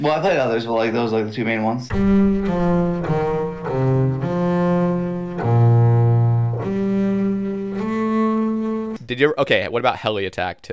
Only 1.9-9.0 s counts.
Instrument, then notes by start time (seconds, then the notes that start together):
double bass
1.91 G3
2.47 F3
3.07 D#3
3.68 C3
4.22 F3
5.42 A#2
6.63 G3
7.79 A3